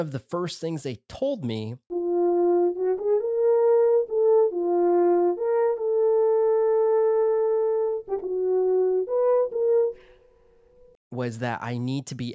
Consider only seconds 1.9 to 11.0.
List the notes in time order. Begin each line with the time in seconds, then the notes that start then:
1.90 F4
2.75 F#4
2.98 G#4
3.19 A#4
4.08 A4
4.51 F4
5.37 A#4
5.77 A4
8.07 G4
8.22 F#4
9.07 B4
9.51 A#4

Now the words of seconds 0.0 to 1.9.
of the first things they told me